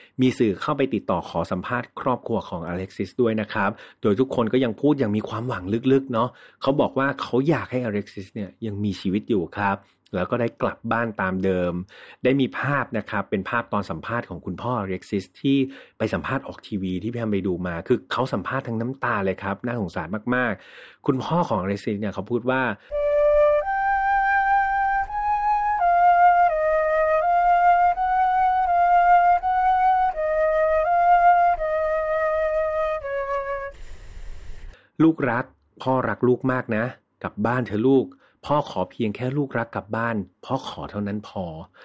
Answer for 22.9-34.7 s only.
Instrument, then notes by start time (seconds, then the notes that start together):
flute
22.90 D5
23.61 G5
25.07 G#5
25.79 F5
26.48 D#5
27.21 F5
27.94 F#5
28.66 F5
29.40 F#5
30.13 D#5
30.84 F5
31.57 D#5
33.01 C#5